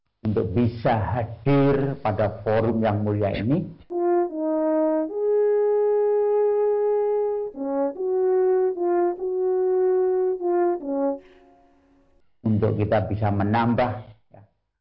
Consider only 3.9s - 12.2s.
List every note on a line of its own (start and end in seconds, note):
3.90 4.29 F4
4.29 5.09 D#4
5.09 7.52 G#4
7.54 7.94 C#4
7.95 8.75 F#4
8.75 9.16 F4
9.18 10.39 F#4
10.39 10.80 F4
10.80 11.20 C#4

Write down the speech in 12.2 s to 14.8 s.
untuk kita bisa menambah ya,